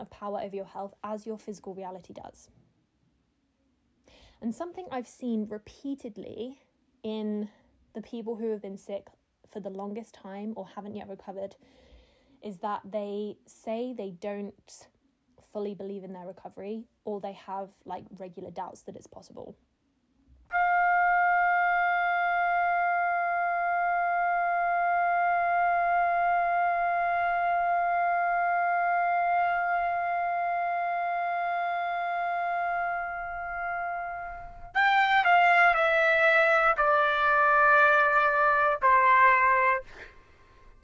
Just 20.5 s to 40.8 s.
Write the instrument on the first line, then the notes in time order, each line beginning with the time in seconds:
trumpet
20.50 F5
34.74 G5
35.24 F5
35.74 E5
36.77 D5
38.81 C5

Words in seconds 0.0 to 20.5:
of power over your health as your physical reality does. And something I've seen repeatedly in the people who have been sick for the longest time or haven't yet recovered is that they say they don't fully believe in their recovery or they have like regular doubts that it's possible.